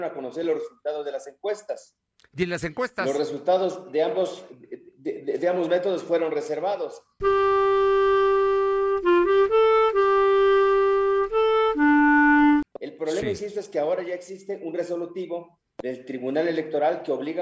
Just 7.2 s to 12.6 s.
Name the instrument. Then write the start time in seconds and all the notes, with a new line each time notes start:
clarinet
7.21 G4
9.03 F4
9.25 G4
9.49 A4
9.92 G4
11.30 A4
11.75 D4